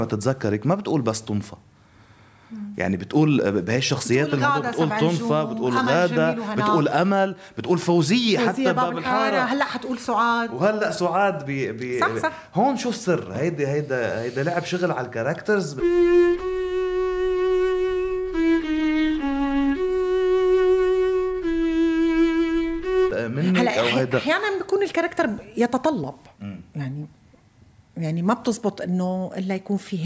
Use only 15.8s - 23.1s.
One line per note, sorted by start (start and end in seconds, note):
15.80 16.36 F4
16.39 18.33 F#4
18.33 18.61 E4
18.62 19.18 D#4
19.19 19.75 C#4
19.76 21.42 F#4
21.42 22.82 E4
22.83 23.11 F#4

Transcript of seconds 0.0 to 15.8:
تتذكرك ما بتقول بس تنفى. يعني بتقول بهي الشخصيات بتقول الموضوع بتقول نجوم، بتقول أمل غادة. بتقول أمل بتقول فوزية, فوزية حتى باب الحارة. هلأ حتقول سعاد. وهلأ سعاد بي بي صح، صح. هون شو السر؟ هيدا هيدا هيدا لعب شغل على ال characters